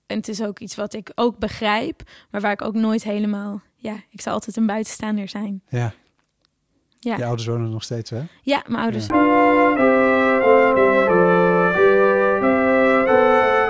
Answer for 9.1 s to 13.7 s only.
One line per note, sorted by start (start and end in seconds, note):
9.10 9.77 D4
9.10 9.76 F4
9.10 9.76 B4
9.10 9.76 F5
9.76 10.42 C4
9.76 10.43 G4
9.76 11.73 C5
9.76 10.40 E5
10.40 10.75 A3
10.40 11.06 C4
10.40 10.73 F5
10.75 11.08 G3
10.75 11.08 E5
11.06 11.75 F3
11.06 11.72 A4
11.06 12.40 D5
11.73 12.40 G3
11.73 13.05 G4
11.73 12.41 B4
12.40 13.06 C4
12.40 13.70 C5
12.40 13.06 E5
13.06 13.40 B3
13.06 13.70 A4
13.06 13.70 F#5
13.40 13.70 A3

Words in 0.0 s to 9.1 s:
En het is ook iets wat ik ook begrijp, maar waar ik ook nooit helemaal... Ja, ik zal altijd een buitenstaander zijn. Ja, Ja, je ouders wonen nog steeds, hè? ja mijn ouders Ja.